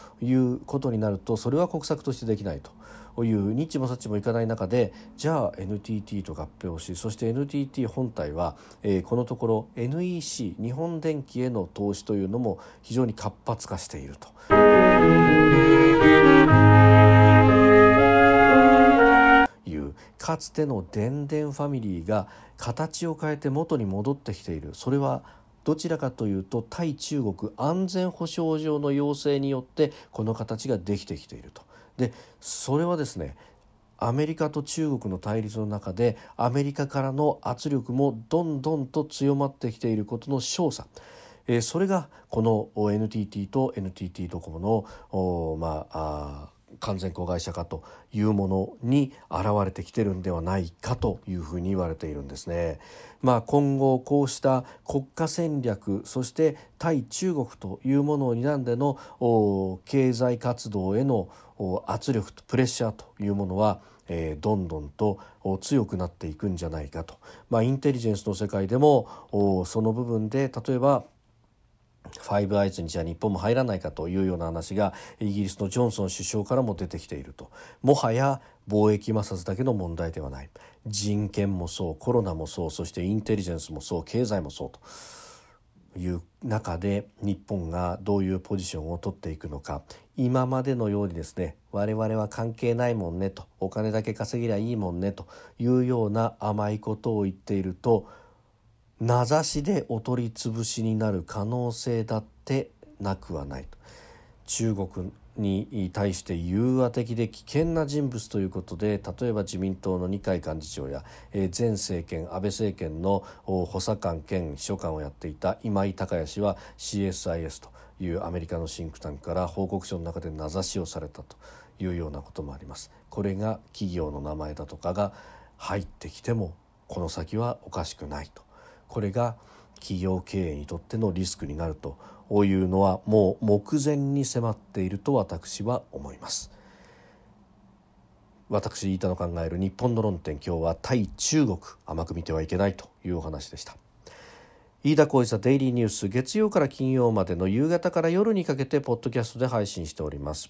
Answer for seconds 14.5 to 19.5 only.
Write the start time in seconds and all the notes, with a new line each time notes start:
14.50 G#3 B3 D#4 G#4
14.73 F#3
14.99 E3 G#4
15.26 D#3
15.49 C#3 E4 A#4
15.99 D#3 D#4 G4
16.21 C#4
16.46 G#2 C4 D#4 G#4
17.47 G#3 G#4 D#5
17.95 C#4 F5
18.49 C4
18.96 A#3 A#4 F#5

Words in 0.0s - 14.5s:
いうことになるとそれは国策としてできないと。いうニッチもサッチもいかない中でじゃあ NTT と合併をしそして NTT 本体は、えー、このところ NEC 日本電機への投資というのも非常に活発化していると